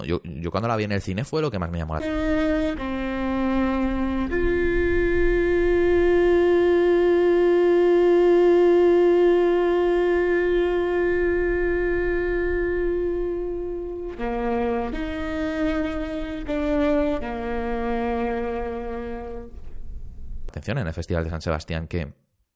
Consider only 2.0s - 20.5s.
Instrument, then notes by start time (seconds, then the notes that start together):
viola
2.00 D#4
2.77 C4
4.30 F4
14.18 A#3
14.93 D#4
16.46 D4
17.21 A#3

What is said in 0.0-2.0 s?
Yo, yo cuando la vi en el cine fue lo que más me llamó la